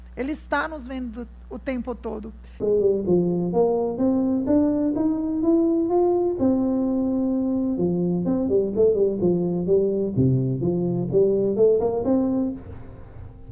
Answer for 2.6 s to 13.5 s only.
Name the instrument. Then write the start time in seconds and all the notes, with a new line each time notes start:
tuba
2.60 G#3
2.80 G3
3.06 F3
3.53 A#3
3.97 C4
4.46 D4
4.96 D#4
5.42 E4
5.89 F4
6.39 C4
7.78 F3
8.25 C4
8.49 G3
8.75 A3
8.94 G3
9.21 F3
9.66 G3
10.16 C3
10.61 F3
11.11 G3
11.56 A3
11.80 A#3
12.04 C4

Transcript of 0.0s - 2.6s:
Ele está nos vendo o tempo todo.